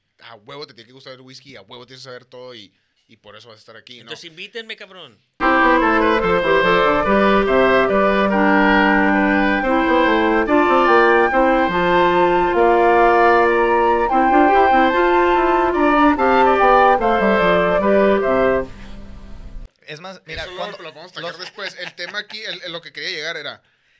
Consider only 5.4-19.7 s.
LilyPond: <<
  \new Staff \with { instrumentName = "flute" } { \time 4/4 \tempo 4 = 145 c''2. d''4~ | d''4 e''4 d''4 g''4~ | g''1~ | g''16 a''4 g''2 a''8.~ |
a''4~ a''16 f''2~ f''16 ais''8~ | ais''4 g''2 a''4~ | a''4 ais''4 a''4 g''4 | f''8 e''8 d''2 e''4 | }
  \new Staff \with { instrumentName = "oboe" } { \time 4/4 g'4 a'8 b'8 c''2 | b'4 c''4 b'4 ais'4~ | ais'4 b'4~ b'16 c''4.~ c''16~ | c''16 d''2 c''4.~ c''16~ |
c''4~ c''16 d''2~ d''8.~ | d''4 c''2.~ | c''4 d''4 f''8. d''4~ d''16 | c''2 b'4 c''4 | }
  \new Staff \with { instrumentName = "clarinet" } { \time 4/4 e'2 a'8 g'8 a'4 | g'2. d'4~ | d'2~ d'16 e'4.~ e'16~ | e'16 f'2 e'4 f'8.~ |
f'1~ | f'4 e'8 f'8 g'8 e'8 f'4~ | f'4. d'8 g'2 | a'2 g'2 | }
  \new Staff \with { instrumentName = "bassoon" } { \time 4/4 c'8 b8 a4 f8 e8 f8 d8 | g4 c4 g2~ | g2~ g16 c'8 b8 a8.~ | a16 d'8 c'8 ais4 c'4 f8.~ |
f4~ f16 ais2~ ais8.~ | ais4 c'8 d'8 e'8 c'8 f'4 | e'4 d'4 c'4 b4 | a8 g8 f4 g4 c4 | }
>>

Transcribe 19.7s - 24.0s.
Es más, mira, Eso lo- cuando- lo, podemos sacar los- después. El tema aquí, el- el lo que quería llegar era,